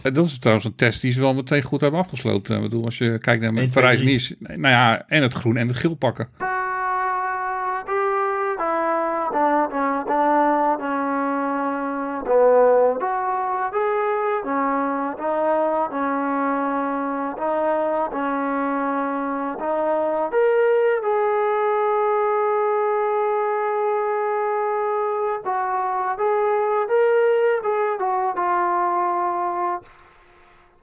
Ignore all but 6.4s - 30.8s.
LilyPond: \new Staff \with { instrumentName = "trombone" } { \time 4/4 \tempo 4 = 82 fis'2 g'4 e'4 | d'8 cis'8 d'4 cis'2 | b4 fis'4 gis'4 cis'4 | dis'4 cis'2 dis'4 |
cis'2 dis'4 ais'4 | gis'1~ | gis'2 fis'4 gis'4 | ais'4 gis'8 fis'8 f'2 | }